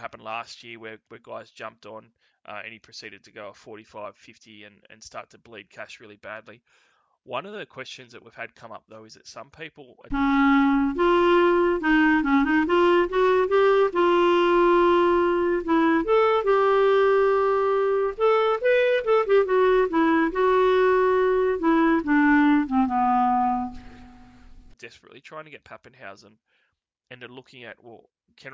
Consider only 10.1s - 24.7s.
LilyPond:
\new Staff \with { instrumentName = "clarinet" } { \time 4/4 \tempo 4 = 141 cis'2 f'2 | dis'4 cis'8 dis'8 f'4 fis'4 | g'4 f'2.~ | f'4 e'4 a'4 g'4~ |
g'2. a'4 | b'4 a'8 g'8 fis'4 e'4 | fis'2. e'4 | d'4. c'8 b2 | }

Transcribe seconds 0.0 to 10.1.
happen last year where, where guys jumped on uh, and he proceeded to go a 45 50 and, and start to bleed cash really badly. One of the questions that we've had come up though is that some people are